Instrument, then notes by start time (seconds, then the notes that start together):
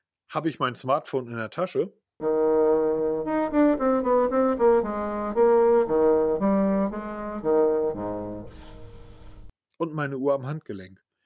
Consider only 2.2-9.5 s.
bassoon
2.20 D#3
3.24 D#4
3.51 D4
3.78 C4
4.02 B3
4.29 C4
4.58 A#3
4.82 G#3
5.34 A#3
5.86 D#3
6.39 G3
6.90 G#3
7.42 D#3
7.93 G#2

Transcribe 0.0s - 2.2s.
habe ich mein Smartphone in der Tasche